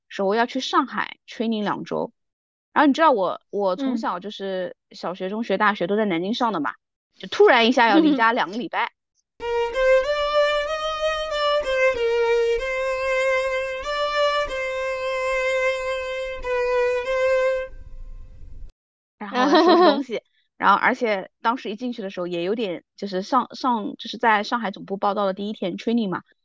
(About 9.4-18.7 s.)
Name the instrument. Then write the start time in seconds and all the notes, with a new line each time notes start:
violin
9.40 A#4
9.74 C5
10.04 D5
10.67 D#5
11.30 D5
11.64 C5
11.94 A#4
12.58 C5
13.83 D5
14.48 C5
16.42 B4
17.04 C5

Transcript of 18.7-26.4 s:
然后收拾东 西，然后而且当时一进去的时候也有点就是上上就是在上海总部报道的第一天 training 嘛。